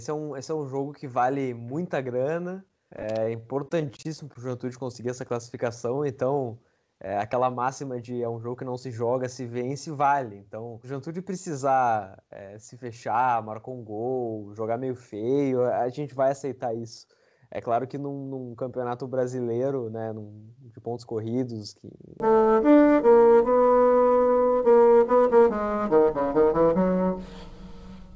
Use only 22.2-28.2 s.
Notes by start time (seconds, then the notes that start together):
22.20 A3
22.62 D4
23.02 A#3
23.43 B3
24.63 A#3
25.07 B3
25.31 A#3
25.49 G#3
25.89 D#3
26.14 C#3
26.33 D#3
26.53 E3
26.74 F#3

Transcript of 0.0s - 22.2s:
Esse é um, esse é um jogo que vale muita grana, é importantíssimo para o Juventude conseguir essa classificação, então é, aquela máxima de é um jogo que não se joga, se vence, vale. Então, o Juventude precisar é, se fechar, marcar um gol, jogar meio feio, a gente vai aceitar isso. É claro que num, num campeonato brasileiro, né, num, de pontos corridos, que,